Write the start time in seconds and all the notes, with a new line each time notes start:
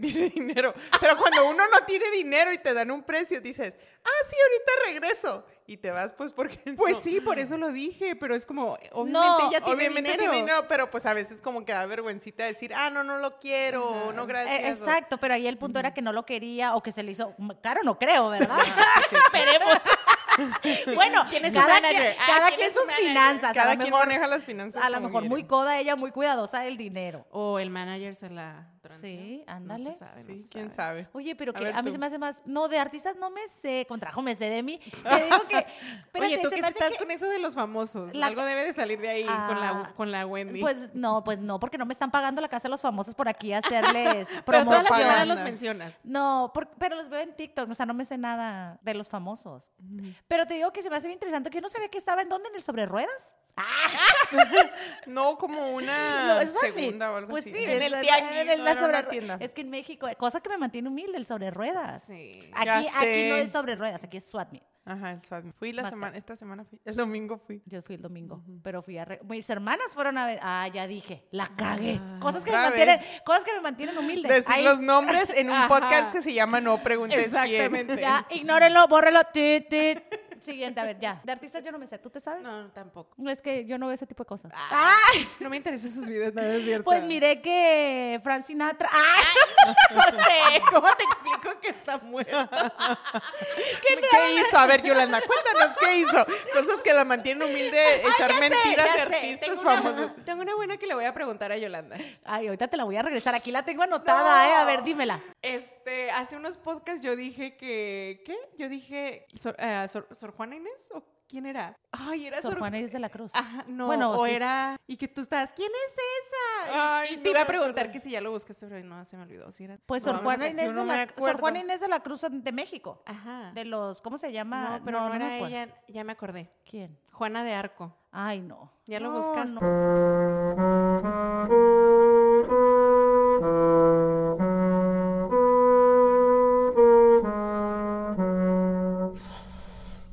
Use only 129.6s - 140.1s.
129.60 F3
130.55 F#3
131.01 G#3
131.48 A#3
132.47 B3
133.39 E3
134.38 F#3
135.28 B3
136.74 A#3
137.21 G#3
138.16 F#3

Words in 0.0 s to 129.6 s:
tiene dinero. Pero cuando uno no tiene dinero y te dan un precio, dices, ah, sí, ahorita regreso. Y te vas, pues, porque Pues no. sí, por eso lo dije, pero es como, obviamente No, ella tiene Obviamente dinero. tiene dinero, pero pues a veces como que da vergüencita decir, ah, no, no lo quiero, o no, gracias. Eh, o- exacto, pero ahí el punto era que no lo quería o que se le hizo caro, no creo, ¿verdad? Esperemos. bueno, ¿Quién es cada manager? quien, Ah, cada ¿quién quien sus manager? finanzas. Cada a lo quien mejor, maneja las finanzas A lo mejor quiere. muy coda ella, muy cuidadosa del dinero. O el manager se la Sí, No ándale. se sabe, no Sí, se quién sabe. sabe. Oye, pero A que ver a, mí tú. se me hace más. No, de artistas no me sé. Contrajo me sé de mí. Te digo que. Oye, espérate, ¿tú se me hace estás que- con eso de los famosos? La- Algo debe de salir de ahí con, la, Ah, con la Wendy. Pues no, pues no, porque no me están pagando la casa de los famosos por aquí hacerles pero todas las promoción. semanas los mencionas. No, por- pero los veo en TikTok, o sea, no me sé nada de los famosos. Pero te digo que se me hace bien interesante que yo no sabía que estaba en dónde, en el sobre ruedas. No como una segunda o algo pues así. sí, En el es- tianguis, en el- la era sobre una ru- tienda. Es que en México, cosa que me mantiene humilde, el sobre ruedas. Sí. Aquí, no es sobre ruedas, aquí es SWAT meet. Ajá, el SWAT. Fui la Más semana, esta semana fui, el domingo fui. Yo fui el domingo, pero fui a... re- Mis hermanas fueron a ver... Ah, ya dije, la cagué. Cosas que me mantienen, cosas que me mantienen humilde. Decir Ahí- los nombres en un Ajá. podcast que se llama No Preguntes Exactamente. Ya, ignórenlo, bórrelo. Tit, tit. Siguiente, a ver, ya. De artistas yo no me sé, ¿tú te sabes? No, tampoco. Es que yo no veo ese tipo de cosas. No me interesan sus videos, nada es cierto. Pues miré que Frank Sinatra... ¡Ay! José, ¿cómo te explico que está muerto? ¿Qué, hizo? A ver, Yolanda, cuéntanos, ¿qué hizo? Cosas que la mantienen humilde, echar sé, mentiras ya de sé. artistas Tengo una- famosos. tengo una buena que le voy a preguntar a Yolanda. Ay, ahorita te la voy a regresar. Aquí la tengo anotada, ¿eh? A ver, dímela. Este, hace unos podcasts yo dije que, ¿qué? Yo dije, ¿Sor, eh, Sor- Sor Juana Inés? ¿O quién era? Ay, era Sor Sor, Juana Inés de la Cruz. Ajá, no, Bueno, o sí. era, y que tú estabas, ¿quién es esa? Ay, y no te iba a preguntar que si ya lo buscaste, pero no, se me olvidó. Si era... Pues No, Sor Juana Inés de la Sor. Juana Inés de la Cruz de México. Ajá. De los, ¿cómo se llama? no, pero no, era ella, ya me acordé. ¿Quién? Juana de Arco. Ay, no. ¿Ya lo No, buscaste?